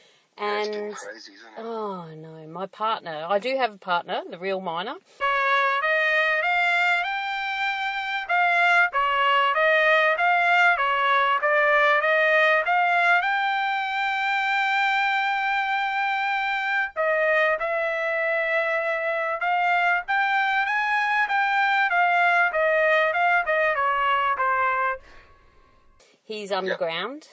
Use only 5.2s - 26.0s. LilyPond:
\new Staff \with { instrumentName = "trumpet" } { \time 4/4 \tempo 4 = 97 cis''4 dis''4 f''4 g''4~ | g''4 f''4 cis''4 dis''4 | f''4 cis''4 d''4 dis''4 | f''4 g''2.~ |
g''2. dis''4 | e''2. f''4 | g''4 gis''4 g''4 f''4 | dis''4 f''8 dis''8 cis''4 c''4 | }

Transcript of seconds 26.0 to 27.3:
He's underground.